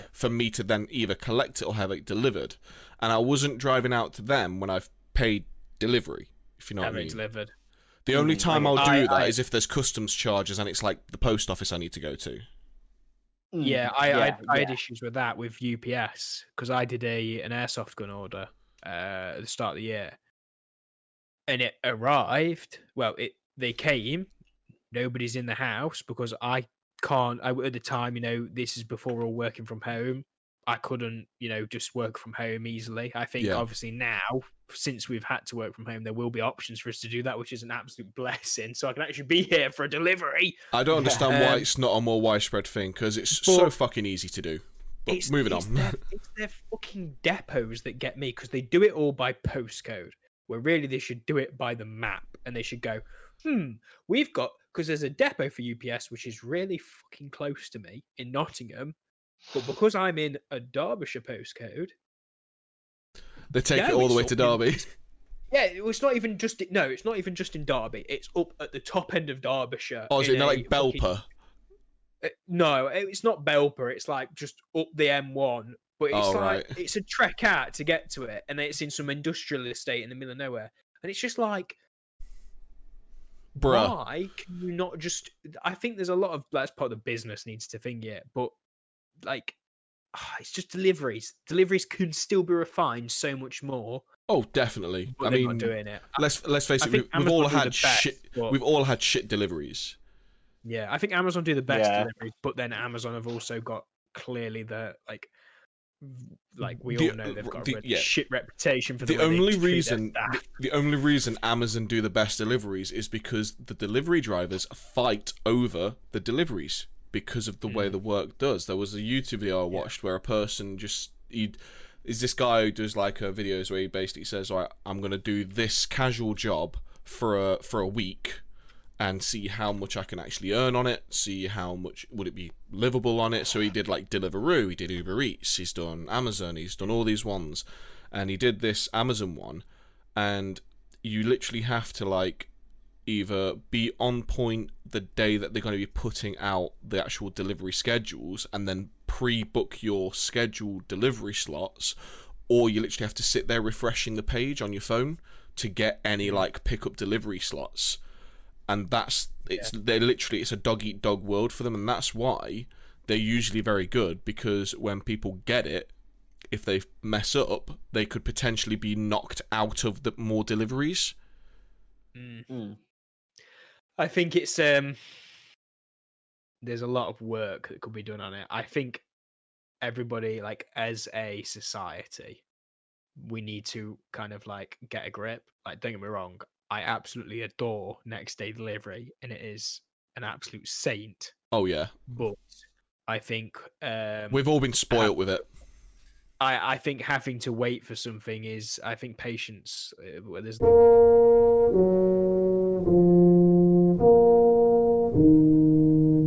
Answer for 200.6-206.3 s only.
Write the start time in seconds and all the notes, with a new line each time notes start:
200.61 A#3
201.72 F#3
202.85 F3
204.00 A#3
205.14 D#3